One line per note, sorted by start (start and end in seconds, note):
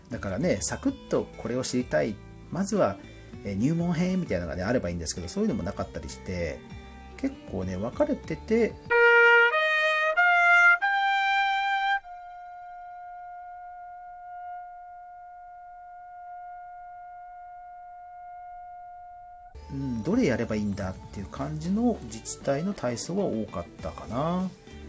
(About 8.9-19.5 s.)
8.90 9.51 A#4
9.51 10.13 D#5
10.16 10.78 F5
10.80 12.01 G5
12.01 19.51 F5